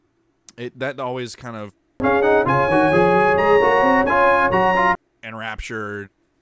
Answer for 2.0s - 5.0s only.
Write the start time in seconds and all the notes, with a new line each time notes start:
2.00 C#4 G#4 F5
2.22 D#4 F#5
2.45 C#3 F4 C#5 G#5
2.67 D#3 F#4
2.92 F3 G#4
3.13 F#3
3.36 G#3 A#5
3.61 A#3 F#4
3.81 C4
4.05 C#4 F4 G#5
4.51 F#3 F#4 A#5
4.76 F4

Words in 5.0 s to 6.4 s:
enraptured